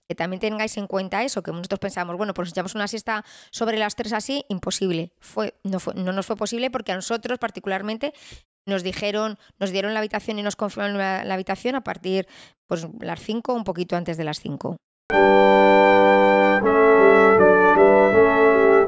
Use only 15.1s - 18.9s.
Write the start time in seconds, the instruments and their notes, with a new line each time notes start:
15.10 tuba G3, trombone D4, horn B4, trumpet G5
16.61 tuba A3, trombone C#4, horn A4, trumpet E5
16.98 tuba G3
17.36 tuba F#3, trombone D4, trumpet D5
17.74 tuba G3, horn B4, trumpet E5
18.11 tuba A3, trombone C#4, horn A4
18.51 horn G4